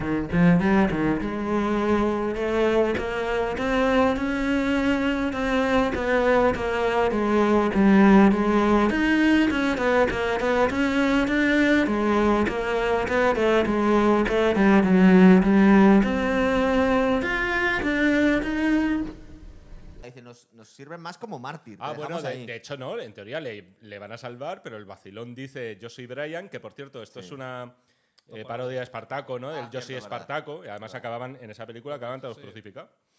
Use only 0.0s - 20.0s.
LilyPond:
\new Staff \with { instrumentName = "cello" } { \time 4/4 \tempo 4 = 101 dis8 f8 g8 dis8 gis2 | a4 ais4 c'4 cis'4~ | cis'4 c'4 b4 ais4 | gis4 g4 gis4 dis'4 |
cis'8 b8 ais8 b8 cis'4 d'4 | gis4 ais4 b8 a8 gis4 | a8 g8 fis4 g4 c'4~ | c'4 f'4 d'4 dis'4 | }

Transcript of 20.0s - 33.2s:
Dice, nos, nos sirven más como mártir. Ah, bueno, de, ahí". de hecho no, en teoría le, le van a salvar, pero el vacilón dice yo soy Brian, que por cierto, esto Sí. es una eh, parodia de Espartaco, ¿no? Ah, Del yo soy. Espartaco, y además acababan, en esa película acababan todos Sí. crucificados.